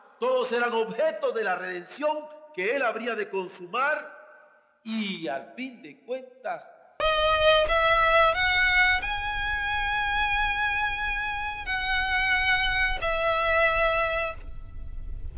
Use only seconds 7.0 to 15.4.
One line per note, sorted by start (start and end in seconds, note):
7.00 7.67 D#5
7.68 8.34 E5
8.34 9.01 F#5
9.01 11.65 G#5
11.65 12.98 F#5
13.01 14.34 E5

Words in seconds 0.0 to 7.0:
todos eran objetos de la redención que Él habría de consumar y al fin de cuentas